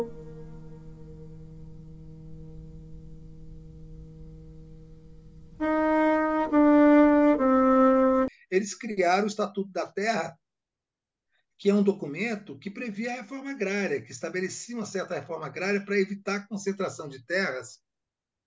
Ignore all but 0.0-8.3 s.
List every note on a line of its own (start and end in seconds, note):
0.00 5.59 D#3
5.59 6.48 D#4
6.50 7.38 D4
7.38 8.27 C4